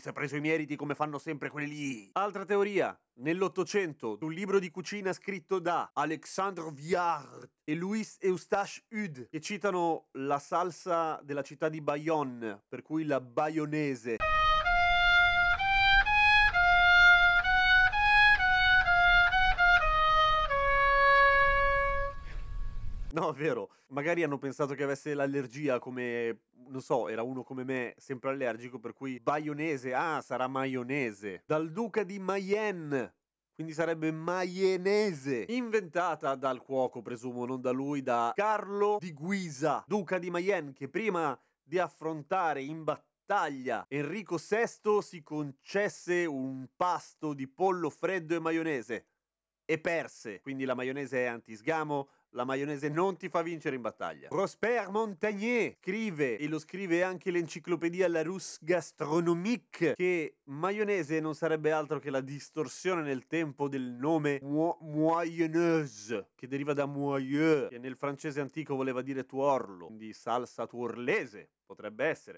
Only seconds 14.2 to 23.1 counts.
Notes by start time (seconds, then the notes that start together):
14.20 D#5
14.64 F5
15.57 G5
16.05 G#5
16.53 F5
17.43 F#5
17.92 G#5
18.38 F#5
18.84 F5
19.30 F#5
19.57 F5
19.79 D#5
20.48 C#5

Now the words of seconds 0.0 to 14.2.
si è preso i meriti come fanno sempre quelli lì. Altra teoria, nell'Ottocento, un libro di cucina scritto da Alexandre Viard e Louis Eustache Hude, che citano la salsa della città di Bayonne, per cui la baionese.